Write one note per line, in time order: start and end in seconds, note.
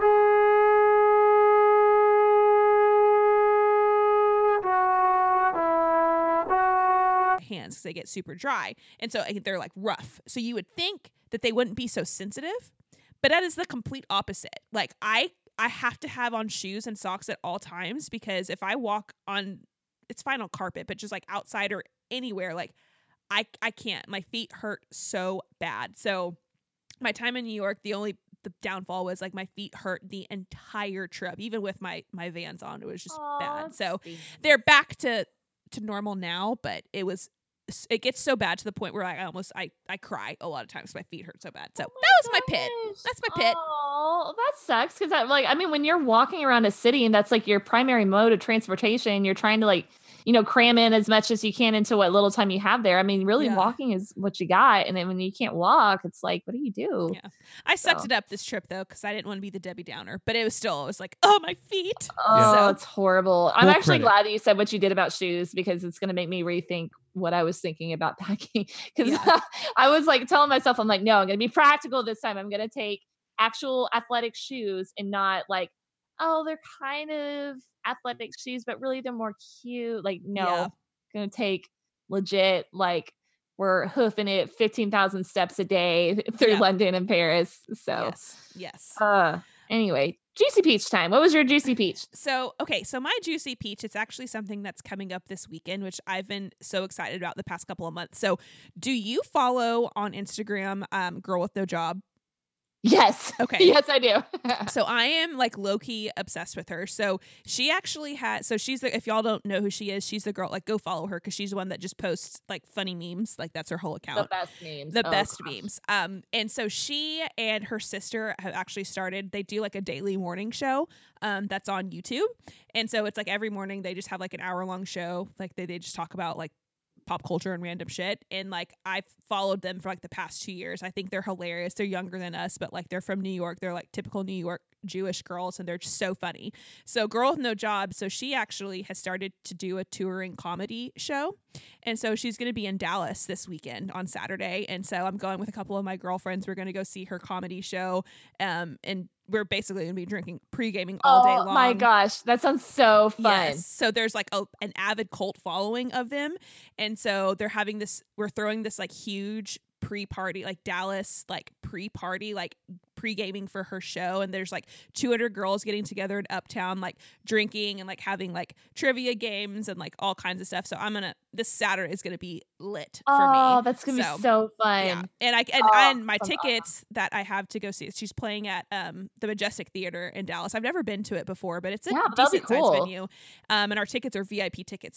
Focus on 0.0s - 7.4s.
0.00 4.62 G#4
4.62 5.54 F#4
5.54 6.46 E4
6.49 7.38 F#4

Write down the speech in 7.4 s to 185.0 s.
hands because they get super dry. And so they're like rough. So you would think that they wouldn't be so sensitive but that is the complete opposite. Like i i have to have on shoes and socks at all times because if i walk on it's fine on carpet but just like outside or anywhere like i i can't. My feet hurt so bad. So my time in new york the only the downfall was like my feet hurt the entire trip even with my my vans on it was just Aw, bad so they're back to to normal now but it was it gets so bad to the point where I almost I I cry a lot of times. My feet hurt so bad. So Oh that was my pit. That's my pit. Oh, that sucks. Because I like, I mean, when you're walking around a city and that's like your primary mode of transportation, you're trying to like, you know, cram in as much as you can into what little time you have there. I mean, really, Yeah. walking is what you got. And then when you can't walk, it's like, what do you do? Yeah. I sucked So- it up this trip though because I didn't want to be the Debbie Downer. But it was still it was like oh my feet. Oh, So- it's horrible. I'm Full actually credit. glad that you said what you did about shoes because it's going to make me rethink what I was thinking about packing. Because Yeah. I was like telling myself, I'm like, no, I'm going to be practical this time. I'm going to take actual athletic shoes and not like, oh, they're kind of athletic shoes, but really they're more cute. Like, no, Yeah. to take legit, like, we're hoofing it 15,000 steps a day through Yeah. London and Paris. So, Yes. Yes. uh, anyway, juicy peach time. What was your juicy peach? So, okay, so my juicy peach, it's actually something that's coming up this weekend, which I've been so excited about the past couple of months. So, do you follow on Instagram um Girl with No Job? Yes. Okay. Yes, I do. So I am like low key obsessed with her. So she actually had. So she's the. If y'all don't know who she is, she's the girl. Like go follow her because she's the one that just posts like funny memes. Like that's her whole account. the best memes. The Oh, best gosh. memes. Um, and so she and her sister have actually started. They do like a daily morning show. Um, that's on YouTube. And so it's like every morning they just have like an hour long show. Like they they just talk about like pop culture and random shit. And like I've followed them for like the past two years. I think they're hilarious. They're younger than us, but like they're from New York. They're like typical New York Jewish girls and they're just so funny. So Girl with No Job, so she actually has started to do a touring comedy show. And so she's going to be in Dallas this weekend on Saturday. And so I'm going with a couple of my girlfriends. We're going to go see her comedy show. Um, and we're basically going to be drinking pre-gaming all day long. oh my gosh, that sounds so fun. Yes. So there's like a, an avid cult following of them. And so they're having this, we're throwing this like huge pre party, like Dallas, like pre party, like pre gaming for her show. And there's like 200 girls getting together in Uptown, like drinking and like having like trivia games and like all kinds of stuff. So I'm to, this Saturday is to be lit for me. Oh, that's gonna So, be so fun. Yeah, and I and, Oh, and my tickets that I have to go see. She's playing at um the Majestic Theater in Dallas. I've never been to it before, but it's a Yeah, decent sized cool. venue. Um, and our tickets are VIP tickets,